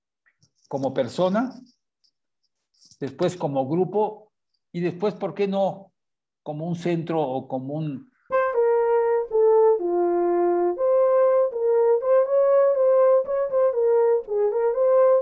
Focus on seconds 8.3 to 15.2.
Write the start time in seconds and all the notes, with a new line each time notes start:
8.30 C5
8.54 A#4
9.31 A4
9.79 F4
10.76 C5
11.52 A#4
12.01 C5
12.25 C#5
12.75 C5
13.25 C#5
13.50 C5
13.73 A#4
14.27 G#4
14.52 A#4
14.74 C5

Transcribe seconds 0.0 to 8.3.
como persona, después como grupo y después, ¿por qué no? Como un centro o como un,